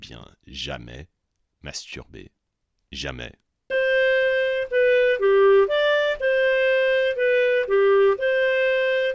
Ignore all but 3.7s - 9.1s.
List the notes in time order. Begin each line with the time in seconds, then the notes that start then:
3.70 C5
4.70 B4
5.19 G4
5.67 D5
6.20 C5
7.16 B4
7.67 G4
8.18 C5